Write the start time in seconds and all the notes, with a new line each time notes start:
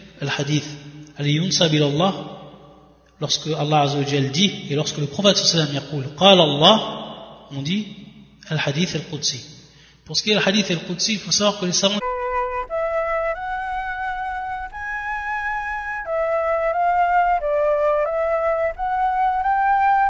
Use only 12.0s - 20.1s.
12.00 B4
12.69 E5
13.34 F#5
14.71 G#5
16.05 E5
16.72 F5
17.40 D5
18.05 E5
18.75 F#5
19.42 G5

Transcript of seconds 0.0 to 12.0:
al-hadith, al-yunsab Allah, lorsque Allah Azzawajal dit, et lorsque le prophète sallallahu alayhi wa sallam dit, qala on dit al-hadith Al-Qudsi pour ce qui est le hadith et le Qudsi, il faut savoir que les savants